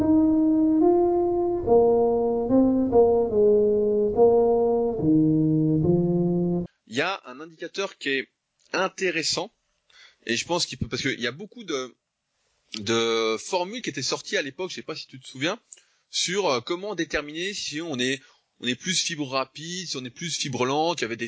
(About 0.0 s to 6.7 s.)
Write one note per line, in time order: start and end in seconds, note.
0.00 0.80 D#4
0.80 1.64 F4
1.66 2.49 A#3
2.49 2.91 C4
2.91 3.30 A#3
3.30 4.13 G#3
4.15 4.98 A#3
4.98 5.82 D#3
5.83 6.66 F3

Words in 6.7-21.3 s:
il y a un indicateur qui est intéressant et je pense qu'il peut parce qu'il y a beaucoup de de formules qui étaient sorties à l'époque, je sais pas si tu te souviens, sur euh, comment déterminer si on est on est plus fibre rapide, si on est plus fibre lente, il y avait des